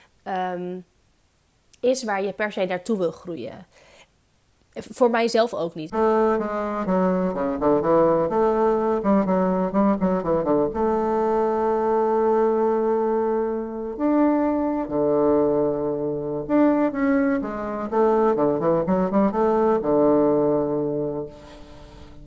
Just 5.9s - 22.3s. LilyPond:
\new Staff \with { instrumentName = "bassoon" } { \time 4/4 \tempo 4 = 125 a4 gis4 fis4 cis8 d8 | e4 a4. g8 fis4 | g8 fis8 e8 d8 a2~ | a1~ |
a8. d'2 d4~ d16~ | d2 d'4 cis'4 | gis4 a4 d8 e8 fis8 g8 | a4 d2. | }